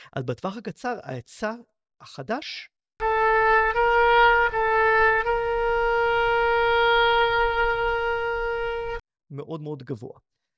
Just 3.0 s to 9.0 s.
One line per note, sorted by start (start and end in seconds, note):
3.00 3.74 A4
3.74 4.49 A#4
4.52 5.24 A4
5.24 8.99 A#4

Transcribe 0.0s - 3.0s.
אז בטווח הקצר ההיצע החדש